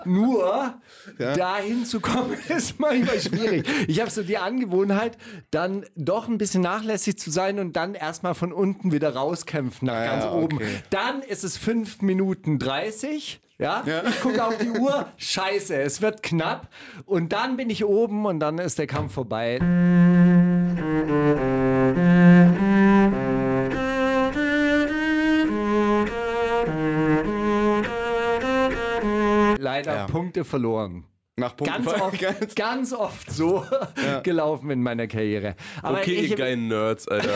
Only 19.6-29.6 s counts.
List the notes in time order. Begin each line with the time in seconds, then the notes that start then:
19.60 F3
20.80 D#3
21.08 D3
21.36 C3
21.94 F3
22.58 G3
23.11 C3
23.74 C4
24.33 D4
24.88 D#4
25.48 G#3
26.07 A#3
26.66 D#3
27.24 G#3
27.86 A#3
28.41 C4
28.73 A#3
29.01 G#3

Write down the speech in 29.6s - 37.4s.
Leider Ja. Punkte verloren. Nach Punkten. Ganz oft, ganz oft so gelaufen in meiner Karriere. Aber Okay, ich, ihr geilen Nerds, Alter.